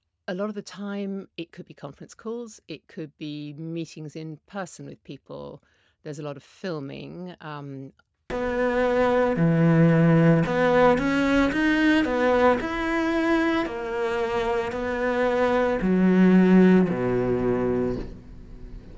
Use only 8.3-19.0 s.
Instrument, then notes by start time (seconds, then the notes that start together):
cello
8.30 B3
9.36 E3
10.46 B3
10.97 C#4
11.52 D#4
12.04 B3
12.60 E4
13.65 A#3
14.71 B3
15.81 F#3
16.89 B2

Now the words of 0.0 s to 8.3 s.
a lot of the time, it could be conference calls, it could be meetings in person with people. There's a lot of filming um,